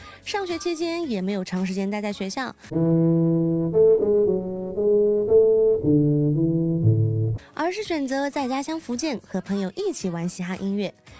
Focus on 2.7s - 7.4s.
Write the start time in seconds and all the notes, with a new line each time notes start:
2.71 E3
3.72 A3
4.00 G#3
4.26 F#3
4.75 G#3
5.27 A3
5.83 D3
6.34 E3
6.82 A2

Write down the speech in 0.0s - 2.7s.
上学期间也没有长时间待在学校，